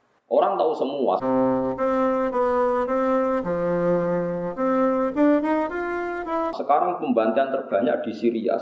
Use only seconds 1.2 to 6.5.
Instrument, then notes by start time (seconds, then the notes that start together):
bassoon
1.20 C3
1.77 C4
2.31 B3
2.86 C4
3.43 F3
4.55 C4
5.15 D4
5.42 D#4
5.69 F4
6.25 E4